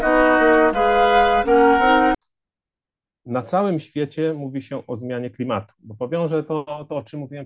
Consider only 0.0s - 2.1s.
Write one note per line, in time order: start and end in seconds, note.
0.00 0.38 B3
0.00 0.72 D#4
0.00 0.72 F#4
0.00 0.71 D#5
0.39 0.71 A#3
0.71 1.43 G#3
0.71 1.43 G#4
0.71 1.45 B4
0.71 1.44 F5
1.43 1.78 A#3
1.43 1.79 C#4
1.43 2.15 A#4
1.43 2.15 F#5
1.78 2.14 C4
1.78 2.15 D#4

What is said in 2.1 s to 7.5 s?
na całym świecie mówi się o zmianie klimatu, bo powiążę to, to o czym mówiłem